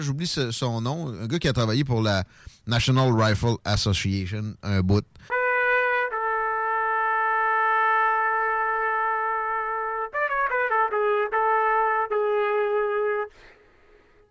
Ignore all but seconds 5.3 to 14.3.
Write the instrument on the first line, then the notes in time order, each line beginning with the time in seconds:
trumpet
5.30 B4
6.11 A4
10.13 D5
10.29 C#5
10.50 B4
10.70 A4
10.91 G#4
11.32 A4
12.10 G#4